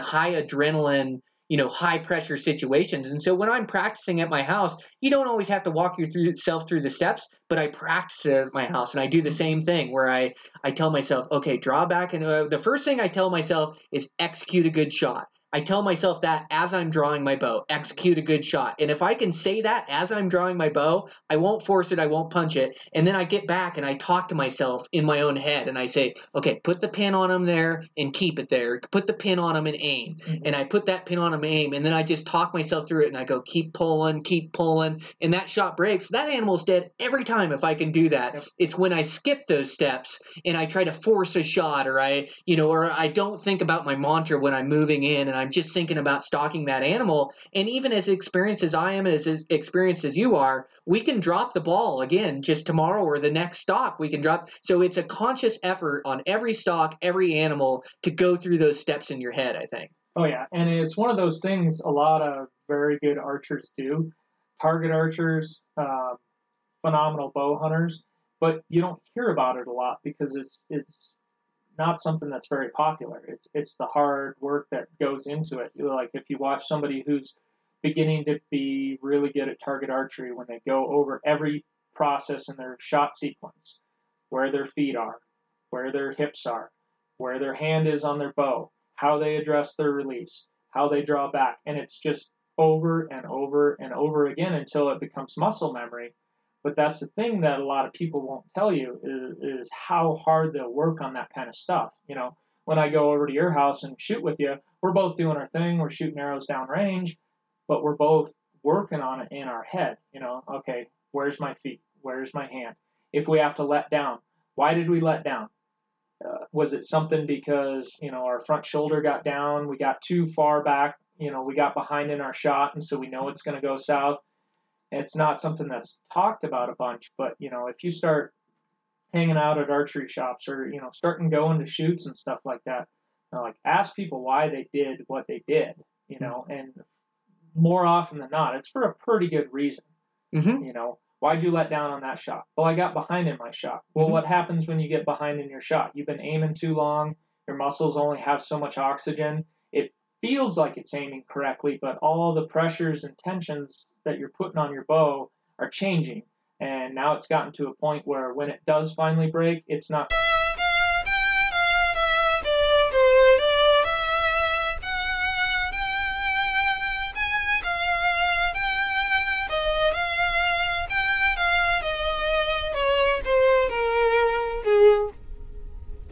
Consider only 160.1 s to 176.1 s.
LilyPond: \new Staff \with { instrumentName = "violin" } { \time 4/4 \tempo 4 = 128 e''4 f''4 g''4 f''4 | e''4 d''4 c''4 d''4 | e''2 fis''2 | g''2. gis''4 |
f''2 g''2 | dis''4 f''2 g''4 | f''4 dis''2 cis''4 | c''4 ais'2 gis'4 | }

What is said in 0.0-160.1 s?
high adrenaline you know high pressure situations. And so when i'm practicing at my house you don't always have to walk yourself through the steps but i practice it at my house and i do the same thing where i i tell myself okay draw back and uh, the first thing i tell myself is execute a good shot I tell myself that as I'm drawing my bow, execute a good shot. And if I can say that as I'm drawing my bow, I won't force it, I won't punch it. And then I get back and I talk to myself in my own head and I say, okay, put the pin on him there and keep it there. Put the pin on him and aim. Mm-hmm. And I put that pin on him and aim. And then I just talk myself through it and I go, keep pulling, keep pulling. And that shot breaks. That animal's dead every time if I can do that. Yep. It's when I skip those steps and I try to force a shot or I, you know, or I don't think about my mantra when I'm moving in and I'm just thinking about stalking that animal. And even as experienced as I am, as experienced as you are, we can drop the ball again just tomorrow or the next stock. We can drop. So it's a conscious effort on every stock, every animal to go through those steps in your head, I think. Oh, yeah. And it's one of those things a lot of very good archers do. Target archers, uh, phenomenal bow hunters, but you don't hear about it a lot because it's it's not something that's very popular. It's it's the hard work that goes into it. Like if you watch somebody who's beginning to be really good at target archery when they go over every process in their shot sequence, where their feet are, where their hips are, where their hand is on their bow, how they address their release, how they draw back, and it's just over and over and over again until it becomes muscle memory but that's the thing that a lot of people won't tell you is, is how hard they'll work on that kind of stuff. You know, when I go over to your house and shoot with you, we're both doing our thing. We're shooting arrows down range, but we're both working on it in our head. You know, okay, where's my feet? Where's my hand? If we have to let down, why did we let down? Uh, was it something because you know our front shoulder got down? We got too far back. You know, we got behind in our shot, and so we know it's going to go south it's not something that's talked about a bunch, but you know, if you start hanging out at archery shops or you know, starting going to shoots and stuff like that, you know, like ask people why they did what they did, you know, and more often than not, it's for a pretty good reason. Mm-hmm. You know, why'd you let down on that shot? Well, I got behind in my shot. Well, mm-hmm. what happens when you get behind in your shot? You've been aiming too long. Your muscles only have so much oxygen. Feels like it's aiming correctly, but all the pressures and tensions that you're putting on your bow are changing. And now it's gotten to a point where when it does finally break, it's not